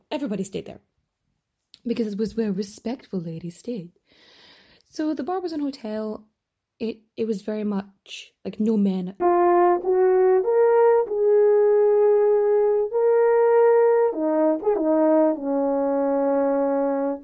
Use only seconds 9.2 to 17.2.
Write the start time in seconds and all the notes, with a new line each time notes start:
9.20 F4
9.83 F#4
10.44 A#4
11.07 G#4
12.91 A#4
14.12 D#4
14.62 G#4
14.76 D#4
15.35 C#4